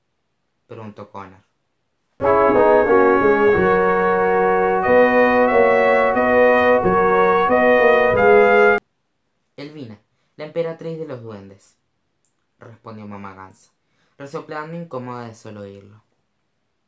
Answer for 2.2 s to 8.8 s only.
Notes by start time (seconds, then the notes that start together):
2.20 C#4 E4 G#4 C#5
2.54 B3 D#4
2.85 A#3 C#4 F#4
3.20 G#3 G#4
3.52 F#3 F#4 A#4
4.82 B3 B4 D#5
5.47 A#3 C#5 E5
6.14 B3 B4 D#5
6.81 F#3 A#4 C#5
7.48 B3 B4 D#5
7.79 A#3
8.12 G#3 G#4 F5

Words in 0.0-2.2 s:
preguntó Connor.